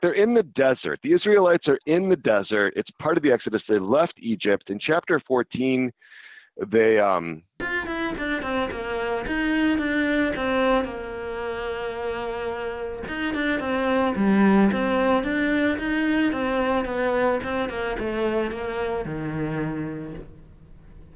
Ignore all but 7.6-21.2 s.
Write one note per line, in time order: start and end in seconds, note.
7.60 7.86 F4
7.86 8.14 E4
8.17 8.42 D4
8.42 8.69 C4
8.71 9.25 A#3
9.26 9.78 D#4
9.78 10.33 D4
10.35 10.84 C4
10.84 13.02 A#3
13.07 13.34 D#4
13.34 13.59 D4
13.59 14.14 C4
14.16 14.70 G3
14.72 15.23 C4
15.23 15.78 D4
15.78 16.32 D#4
16.32 16.85 C4
16.85 17.39 B3
17.43 17.69 C4
17.69 17.96 A#3
17.99 18.51 A3
18.51 19.04 A#3
19.04 20.14 D#3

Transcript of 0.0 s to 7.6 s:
They're in the desert. The Israelites are in the desert. It's part of the Exodus. They left Egypt. In chapter 14, they, um,